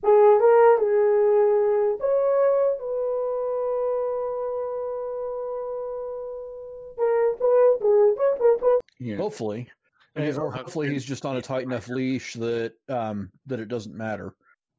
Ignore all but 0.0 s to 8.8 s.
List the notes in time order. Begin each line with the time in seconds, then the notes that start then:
0.03 G#4
0.40 A#4
0.78 G#4
2.00 C#5
2.79 B4
6.97 A#4
7.40 B4
7.81 G#4
8.16 C#5
8.39 A#4
8.61 B4